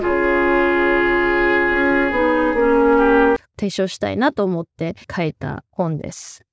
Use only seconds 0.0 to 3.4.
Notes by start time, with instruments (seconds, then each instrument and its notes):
0.00 bassoon C#3, clarinet F4, oboe G#4, flute C#5
1.70 bassoon C#4
2.11 bassoon B3, clarinet D#4
2.53 bassoon A#3, clarinet C#4
2.97 oboe G4